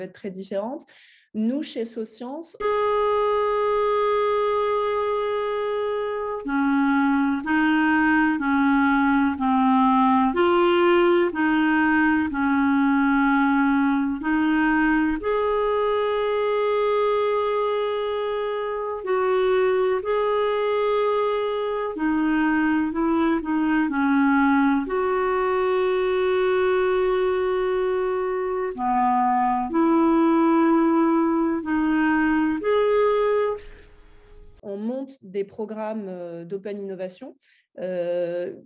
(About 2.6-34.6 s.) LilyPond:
\new Staff \with { instrumentName = "clarinet" } { \time 4/4 \tempo 4 = 62 gis'1 | cis'4 dis'4 cis'4 c'4 | f'4 dis'4 cis'2 | dis'4 gis'2.~ |
gis'4 fis'4 gis'2 | dis'4 e'8 dis'8 cis'4 fis'4~ | fis'2. b4 | e'2 dis'4 gis'4 | }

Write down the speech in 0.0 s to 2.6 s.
être très différentes. Nous, chez Socience,